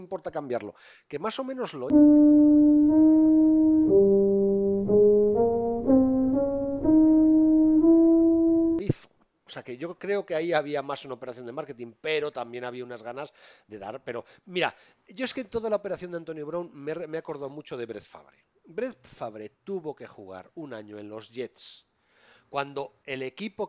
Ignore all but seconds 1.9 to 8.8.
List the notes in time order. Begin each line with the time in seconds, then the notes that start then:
1.90 D4
2.88 D#4
3.88 G3
4.87 G#3
5.34 A#3
5.86 C4
6.32 C#4
6.84 D#4
7.81 E4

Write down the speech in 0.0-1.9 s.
importa cambiarlo. Que más o menos lo